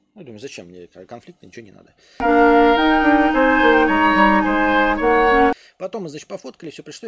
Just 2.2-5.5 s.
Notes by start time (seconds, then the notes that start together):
2.20 A#3 D4 A#4 F5
2.75 D#4 G5
3.02 D4
3.33 C4 C5 G#5
3.61 A#3
3.73 G5
3.86 G#3 C#5 A#5
4.14 G3
4.41 G#3 C5 G#5
4.96 A#3 C#5 F#5
5.28 C#4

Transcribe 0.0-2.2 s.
Я думаю, зачем мне конфликт, ничего не надо.